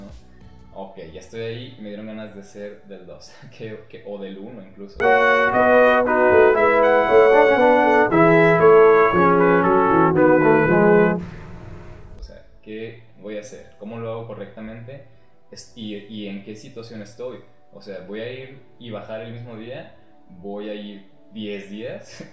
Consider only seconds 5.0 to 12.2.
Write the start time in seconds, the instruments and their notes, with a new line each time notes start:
5.00 tuba A#3, trombone F#4, horn C#5, trumpet F#5
5.52 tuba B3, horn B4, trumpet D#5
6.05 trombone D#4, horn F#4, trumpet B4
6.31 tuba A3
6.53 tuba G#3, trombone E4, horn B4, trumpet E5
6.82 trumpet F#5
7.06 tuba A3, horn C#5
7.33 trombone D4
7.46 trombone C#4
7.56 tuba B3, trombone D4, horn B4
7.83 horn A4
8.09 tuba E3, trombone E4, horn G#4, trumpet E5
8.58 tuba A3, horn A4, trumpet C#5
9.12 tuba F3, trombone C#4, horn G#4
9.38 trumpet B4
9.62 tuba F#3, horn F#4, trumpet A4
9.89 tuba E3
10.13 tuba D#3, trombone B3, trumpet B4
10.42 trombone A3
10.63 tuba F3, trombone G#3, horn G#4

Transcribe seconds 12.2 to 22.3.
O sea, ¿qué voy a hacer? ¿Cómo lo hago correctamente? Y, y, en qué situación estoy? O sea, ¿voy a ir y bajar el mismo día? ¿Voy a ir 10 días?